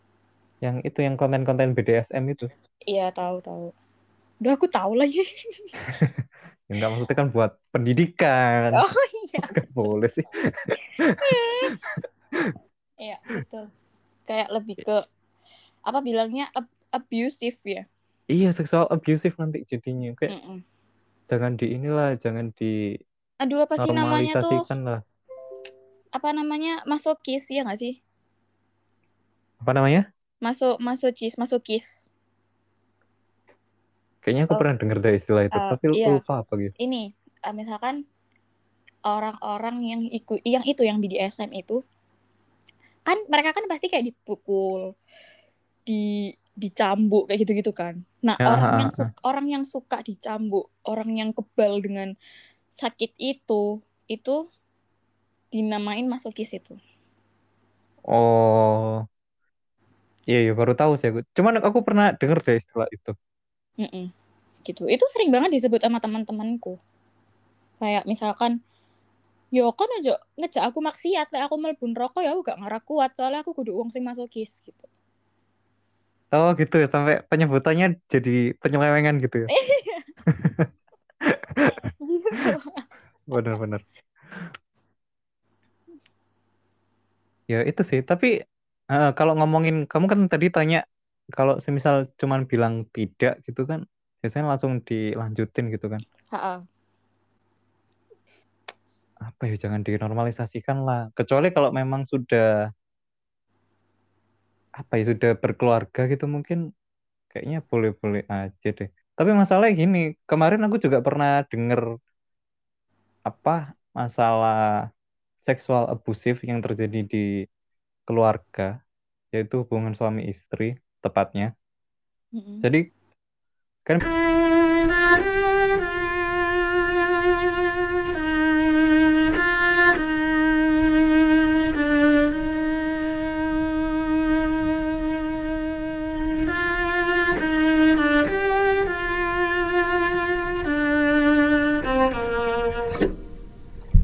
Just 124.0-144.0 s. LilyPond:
\new Staff \with { instrumentName = "cello" } { \time 4/4 \tempo 4 = 101 e'4. f'8 g'4 f'4~ | f'2. dis'4~ | dis'4 f'4 dis'2~ | dis'4 d'4 dis'2~ |
dis'1~ | dis'4 f'4. dis'4 d'8 | g'4 f'2. | d'2 c'8 ais4. | }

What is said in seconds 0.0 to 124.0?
Yang itu yang konten-konten BDSM itu. Iya tahu tahu. Udah aku tahu lagi. Ya nggak maksudnya kan buat pendidikan. oh iya. Nggak boleh sih. Iya, betul. Kayak lebih ke apa bilangnya ab- abusive ya. Iya, seksual abusive nanti jadinya. Kayak Mm-mm. jangan di inilah, jangan di Aduh apa sih namanya tuh? lah. Apa namanya? Masokis ya nggak sih? Apa namanya? Masuk masokis, masokis. Kayaknya aku Oh. pernah dengar dari istilah itu, Uh, tapi iya. lupa apa gitu. Ini eh, misalkan orang-orang yang ikut yang itu yang BDSM itu kan mereka kan pasti kayak dipukul, di dicambuk kayak gitu-gitu kan. Nah, Ya, orang yang suka, orang yang suka dicambuk, orang yang kebal dengan sakit itu, itu dinamain masokis itu. Oh, iya, iya baru tahu sih aku. Cuman aku pernah dengar deh istilah itu. Mm-mm. Gitu. Itu sering banget disebut sama teman-temanku. Kayak misalkan, yo kan aja ngejak aku maksiat, lek aku melbun rokok ya aku gak ngarah kuat, soalnya aku kudu wong sing masokis gitu. Oh gitu ya, sampai penyebutannya jadi penyelewengan gitu ya. Gitu. Benar-benar. Ya itu sih, tapi eh, kalau ngomongin kamu kan tadi tanya kalau semisal cuman bilang tidak gitu kan, biasanya langsung dilanjutin gitu kan. Ha-ha. Apa ya jangan dinormalisasikan lah. Kecuali kalau memang sudah apa ya sudah berkeluarga gitu mungkin kayaknya boleh-boleh aja deh. Tapi masalahnya gini, kemarin aku juga pernah denger apa masalah seksual abusif yang terjadi di keluarga, yaitu hubungan suami istri tepatnya. Mm-mm. Jadi kan